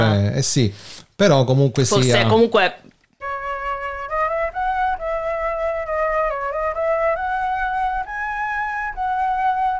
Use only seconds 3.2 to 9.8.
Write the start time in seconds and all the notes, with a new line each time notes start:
3.21 C#5
4.09 D#5
4.28 E5
4.53 F#5
4.98 E5
5.86 D#5
6.29 C#5
6.52 D#5
6.74 E5
7.15 F#5
8.05 G#5
8.94 F#5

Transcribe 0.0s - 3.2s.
vabbè, eh sì. Però comunque Forse sia... comunque